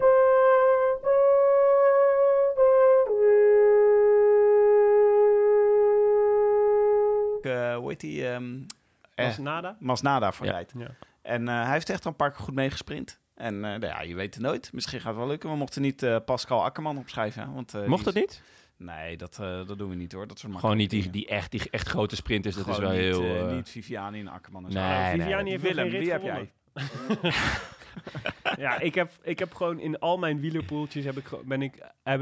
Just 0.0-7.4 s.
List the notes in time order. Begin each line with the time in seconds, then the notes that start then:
0.00 C5
1.03 C#5
2.56 C5
3.06 G#4